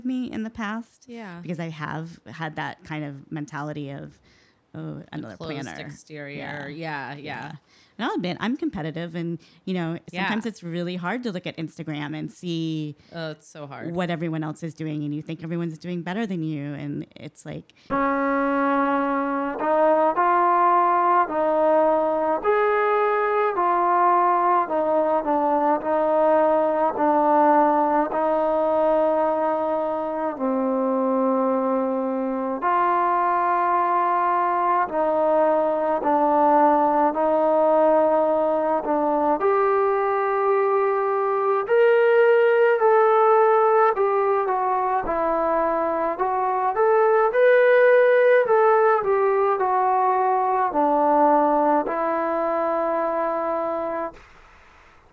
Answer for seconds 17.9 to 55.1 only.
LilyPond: \new Staff \with { instrumentName = "trombone" } { \time 4/4 \tempo 4 = 53 cis'4. dis'8 f'4 dis'4 | gis'4 f'4 dis'8 d'8 dis'4 | d'4 dis'2 c'4~ | c'4 f'2 dis'4 |
d'4 dis'4. d'8 g'4~ | g'4 ais'4 a'4 g'8 fis'8 | e'4 fis'8 a'8 b'4 a'8 g'8 | fis'4 d'4 e'2 | }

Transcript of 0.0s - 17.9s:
me in the past. yeah Because I have had that kind of mentality of, oh, another closed planner. exterior yeah yeah, And I'll admit, I'm competitive. And, you know, Yeah. sometimes it's really hard to look at Instagram and see, oh it's so hard what everyone else is doing and you think everyone's doing better than you and it's like